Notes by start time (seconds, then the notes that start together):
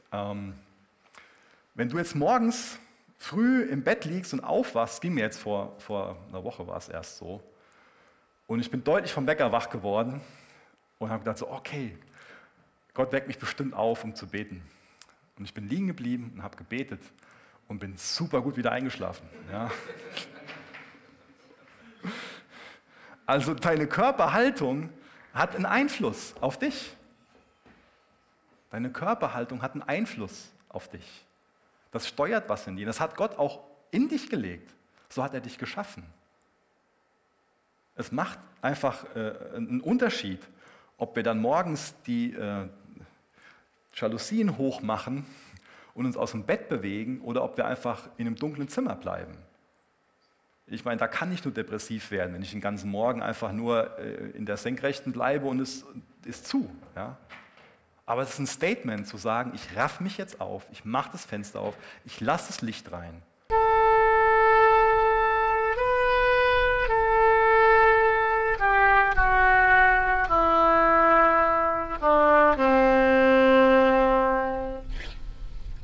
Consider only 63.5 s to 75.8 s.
63.50 A4
65.76 B4
66.88 A4
68.58 G4
69.15 F#4
70.28 E4
72.01 D4
72.56 C4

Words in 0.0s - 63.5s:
Ähm, wenn du jetzt morgens früh im Bett liegst und aufwachst, ging mir jetzt vor, vor einer Woche war es erst so, und ich bin deutlich vom Wecker wach geworden und habe gedacht, so, okay, Gott weckt mich bestimmt auf, um zu beten. Und ich bin liegen geblieben und habe gebetet und bin super gut wieder eingeschlafen. Ja. Also deine Körperhaltung hat einen Einfluss auf dich. Deine Körperhaltung hat einen Einfluss auf dich. Das steuert was in dir. Das hat Gott auch in dich gelegt. So hat er dich geschaffen. Es macht einfach äh, einen Unterschied, ob wir dann morgens die äh, Jalousien hochmachen und uns aus dem Bett bewegen oder ob wir einfach in einem dunklen Zimmer bleiben. Ich meine, da kann ich nur depressiv werden, wenn ich den ganzen Morgen einfach nur äh, in der Senkrechten bleibe und es ist zu. Ja? Aber es ist ein Statement zu sagen, ich raff mich jetzt auf, ich mache das Fenster auf, ich lasse das Licht rein.